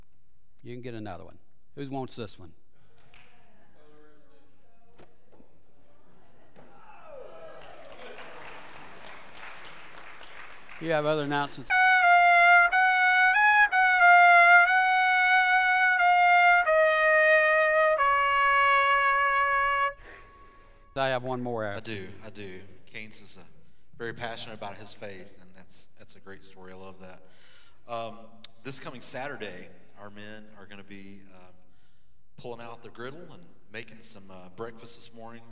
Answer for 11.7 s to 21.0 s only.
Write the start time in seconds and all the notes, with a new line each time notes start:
11.70 F#5
12.02 F5
12.71 F#5
13.33 G#5
13.71 F#5
14.00 F5
14.66 F#5
15.98 F5
16.65 D#5
17.97 C#5